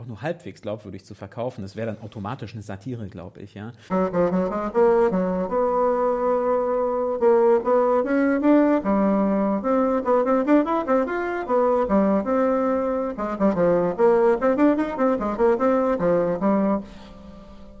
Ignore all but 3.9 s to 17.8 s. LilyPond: \new Staff \with { instrumentName = "bassoon" } { \time 4/4 \tempo 4 = 149 fis8 f8 fis8 gis8 ais4 fis4 | b1~ | b16 ais4 b4 cis'4 d'8.~ | d'16 g2 c'4 b8 c'16~ |
c'16 d'8 e'8 c'8 f'4 b4 g16~ | g8. c'2~ c'16 gis8 g8 | f4 ais4 c'8 d'8 dis'8 c'8 | gis8 ais8 c'4 f4 g4 | }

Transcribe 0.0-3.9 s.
auch nur halbwegs glaubwürdig zu verkaufen. Das wäre dann automatisch eine Satire, glaube ich, ja.